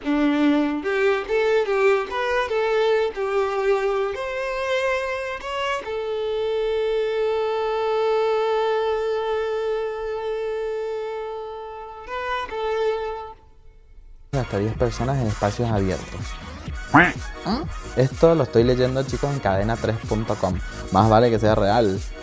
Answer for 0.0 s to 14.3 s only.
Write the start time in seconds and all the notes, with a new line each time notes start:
0.04 D4
0.83 G4
1.27 A4
1.65 G4
2.10 B4
2.48 A4
3.14 G4
4.15 C5
5.40 C#5
5.84 A4
12.06 B4
12.50 A4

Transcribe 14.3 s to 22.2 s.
de hasta 10 personas en espacios abiertos. Esto lo estoy leyendo chicos en cadena3.com. Más vale que sea real.